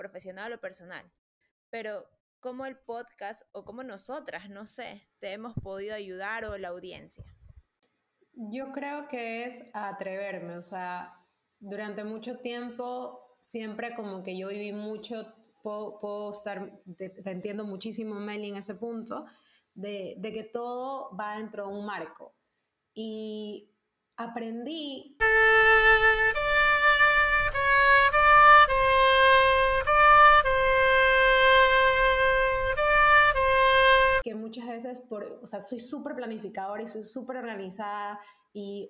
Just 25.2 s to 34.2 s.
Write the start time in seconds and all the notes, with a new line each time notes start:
25.20 A4
26.34 D5
27.53 C#5
28.12 D5
28.68 C5
29.85 D5
30.44 C5
32.76 D5
33.34 C5